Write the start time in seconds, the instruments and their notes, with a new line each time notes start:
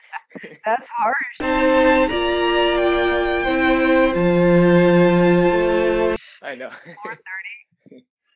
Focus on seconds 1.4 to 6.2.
1.40 cello C4, viola D#4, violin C5 A5
2.08 cello A#3, viola F4, violin D5 A#5
2.77 violin G5
3.43 cello C4, viola E4, violin C5
4.12 cello F3, viola F4, violin A5
5.51 cello A3